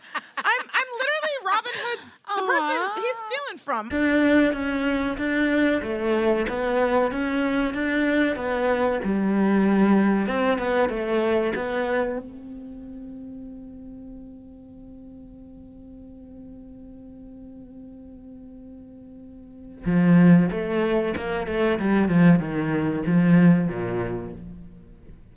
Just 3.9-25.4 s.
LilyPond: \new Staff \with { instrumentName = "cello" } { \time 4/4 \tempo 4 = 94 d'4 cis'4 d'4 a4 | b4 cis'4 d'4 b4 | g2 c'8 b8 a4 | b4 c'2.~ |
c'1~ | c'1~ | c'4 f4 a4 ais8 a8 | g8 f8 dis4 f4 ais,4 | }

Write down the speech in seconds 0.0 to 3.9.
I'm I'm literally Robin Hood's the Aw. person he's stealing from.